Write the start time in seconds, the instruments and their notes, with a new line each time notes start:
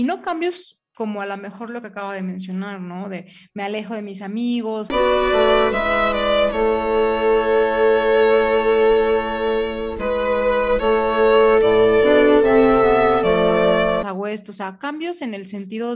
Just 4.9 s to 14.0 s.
4.90 bassoon B3, clarinet F#4, viola B4, violin D5
5.32 bassoon A3
5.71 bassoon G#3, clarinet E4, violin E5
6.13 violin D5
6.51 bassoon A3, viola A4, violin C#5
9.98 bassoon G#3, violin B4, viola B4
10.79 bassoon A3, viola A4, violin C#5
11.60 bassoon A2, violin D5
12.00 bassoon B2, clarinet D4
12.40 bassoon C3, clarinet C4, violin E5
12.82 clarinet B3
13.22 bassoon F3, clarinet A3, violin D5